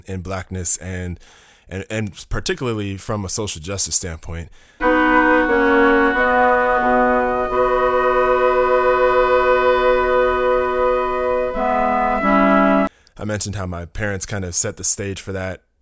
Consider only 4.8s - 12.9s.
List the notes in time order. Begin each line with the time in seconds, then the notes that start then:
4.80 B3 D#4 F#4 B4
5.47 A#3 C#4 C#5
6.13 B3 D#5
6.80 B2
7.47 B3 F#4 B4
11.53 G#3 B3 E5
12.20 G3 C#4 E4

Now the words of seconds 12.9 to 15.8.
I mentioned how my parents kind of set the stage for that,